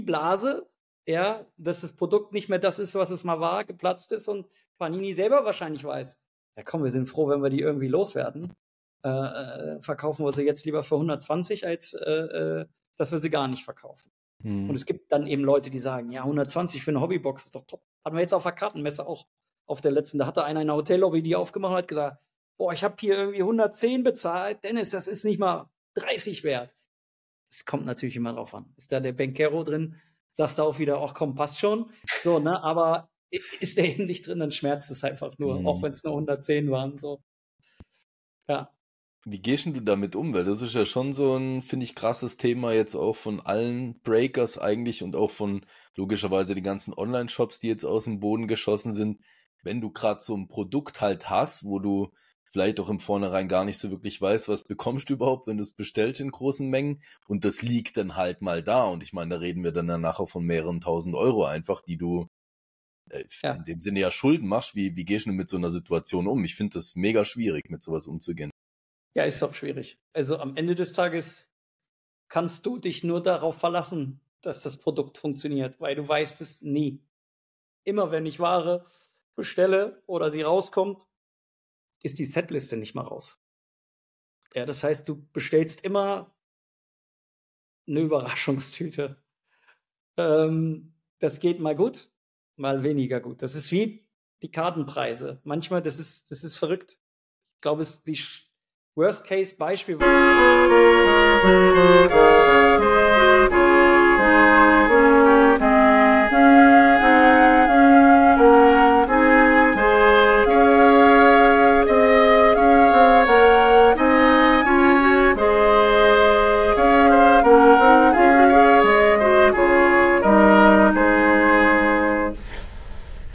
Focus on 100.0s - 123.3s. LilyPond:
<<
  \new Staff \with { instrumentName = "flute" } { \time 4/4 \tempo 4 = 86 cis''2. f''4 | dis''4 cis''4 c''4 cis''4 | dis''4 f''4 fis''4 f''4 | fis''4 gis''2 f''4~ |
f''4 dis''4 f''4 fis''4 | gis''2 dis''2 | f''4 fis''4 f''4 dis''4 | cis''4 dis''4 c''2 | }
  \new Staff \with { instrumentName = "oboe" } { \time 4/4 gis'4 ais'4. c''8 cis''4 | c''4 gis'2~ gis'8 g'8 | gis'1 | ais'4 gis'4 c''4 cis''4~ |
cis''4 dis''4 cis''2 | dis''4 cis''4 c''2 | cis''8 c''8 ais'4 gis'8 cis''4 c''8 | gis'4 ais'4 gis'2 | }
  \new Staff \with { instrumentName = "clarinet" } { \time 4/4 f'2 fis'4 gis'4~ | gis'8 fis'8 f'4 dis'4 cis'4 | c'4 cis'4 dis'4 cis'4~ | cis'4 dis'4 gis'2~ |
gis'2. ais'4 | dis'4 f'8 fis'8 gis'2~ | gis'4 cis'8 dis'8 f'16 fis'16 gis'4 fis'8 | f'4 dis'2. | }
  \new Staff \with { instrumentName = "bassoon" } { \time 4/4 cis'8 b8 ais8 gis8 fis8 f8 dis8 cis8 | gis4 cis4 gis4 ais4 | gis4 cis'4 c'4 cis'4 | ais4 c'4 gis4 cis'4~ |
cis'4 c'4 cis'8 c'8 ais4 | c'4 cis'4 gis2 | cis'4 ais8 c'8 cis'4 gis4 | cis4 g4 gis2 | }
>>